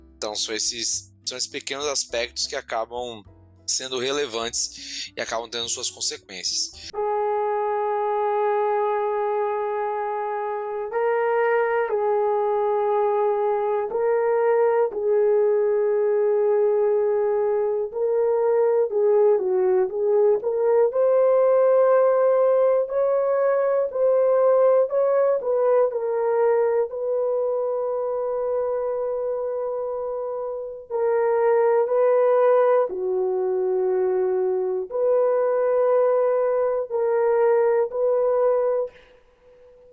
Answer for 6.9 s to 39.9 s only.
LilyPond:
\new Staff \with { instrumentName = "horn" } { \time 4/4 \tempo 4 = 60 gis'1 | ais'4 gis'2 ais'4 | gis'2. ais'4 | gis'8 fis'8 gis'8 ais'8 c''2 |
cis''4 c''4 cis''8 b'8 ais'4 | b'1 | ais'4 b'4 fis'2 | b'2 ais'4 b'4 | }